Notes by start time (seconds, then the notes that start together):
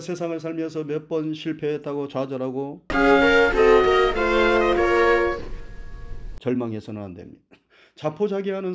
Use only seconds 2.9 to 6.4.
2.90 C#4 G#4 F5
3.21 A#4
3.52 C4 F#4 A4 D#5
3.84 A#3 A#4
4.13 A3 F4 C5 F5
4.59 D#5
4.76 A#3 A#4 C#5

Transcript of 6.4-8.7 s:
절망해서는 안 됩니다. 자포자기하는